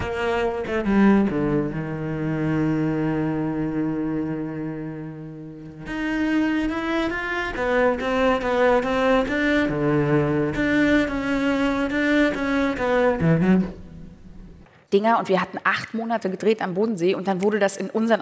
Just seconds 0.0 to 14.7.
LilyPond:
\new Staff \with { instrumentName = "cello" } { \time 4/4 \tempo 4 = 141 ais4. a8 g4 d4 | dis1~ | dis1~ | dis4.~ dis16 dis'2 e'16~ |
e'8. f'4 b4 c'4 b16~ | b8. c'4 d'4 d4~ d16~ | d8. d'4~ d'16 cis'2 | d'4 cis'4 b4 e8 fis8 | }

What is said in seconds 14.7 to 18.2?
Dinger und wir hatten acht Monate gedreht am Bodensee und dann wurde das in unseren